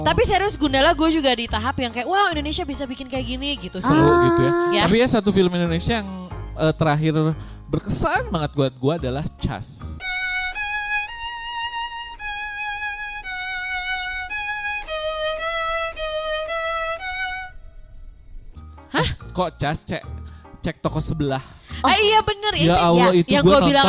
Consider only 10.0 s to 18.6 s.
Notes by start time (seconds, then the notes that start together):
10.00 F#5
10.54 G#5
11.07 A#5
12.18 G#5
13.23 F#5
14.29 G#5
14.87 D#5
15.38 E5
15.96 D#5
16.47 E5
16.98 F#5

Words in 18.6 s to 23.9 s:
Hah? Kok Cas cek cek toko sebelah. Ah iya bener Ya itu Allah, ya, itu yang gua gue bilang